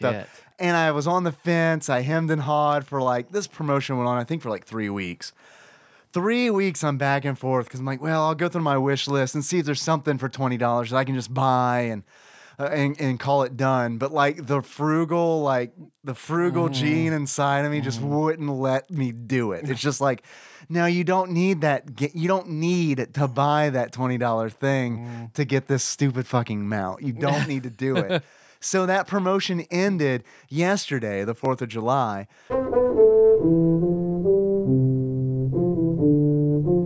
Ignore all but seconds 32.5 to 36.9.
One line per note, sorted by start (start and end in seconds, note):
32.50 32.69 C4
32.72 32.93 B3
32.95 33.39 A3
33.40 33.80 E3
33.80 34.23 F3
34.23 34.65 G3
34.65 35.52 C3
35.54 35.74 F3
35.74 35.96 E3
35.98 36.64 D3
36.65 36.86 F3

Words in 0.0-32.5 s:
stuff. And I was on the fence. I hemmed and hawed for like this promotion went on, I think, for like three weeks. Three weeks I'm back and forth because I'm like, well, I'll go through my wish list and see if there's something for twenty dollars that I can just buy and uh, and and call it done. But like the frugal, like the frugal mm. gene inside of me just mm. wouldn't let me do it. It's just like, no, you don't need that. Get, you don't need to buy that twenty dollar thing mm. to get this stupid fucking mount. You don't need to do it. So that promotion ended yesterday, the Fourth of July.